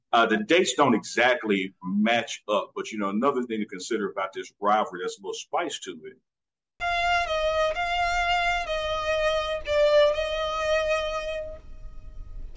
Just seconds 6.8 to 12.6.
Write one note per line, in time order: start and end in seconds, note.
6.80 7.26 F5
7.26 7.74 D#5
7.75 8.66 F5
8.66 9.61 D#5
9.66 10.13 D5
10.13 11.56 D#5